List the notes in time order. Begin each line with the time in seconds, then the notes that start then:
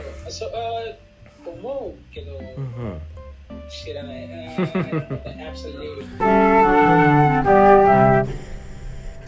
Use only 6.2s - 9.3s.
6.20 G3 C#4 A4 E5
6.61 F#3 D4 F#5
6.84 E3
7.02 D3
7.24 C4
7.43 G3 B3 G4 D5
7.85 C3 G3 E5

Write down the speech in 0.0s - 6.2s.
so, あ 思うけど、うんうん知らない。Uh,